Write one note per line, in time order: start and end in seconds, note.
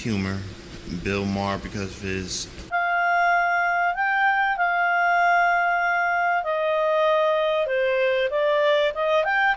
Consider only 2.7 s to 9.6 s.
2.70 3.94 F5
3.94 4.57 G5
4.57 6.43 F5
6.43 7.66 D#5
7.66 8.29 C5
8.30 8.92 D5
8.94 9.24 D#5
9.24 9.55 G5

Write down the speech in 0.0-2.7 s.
humor, Bill Maher because of his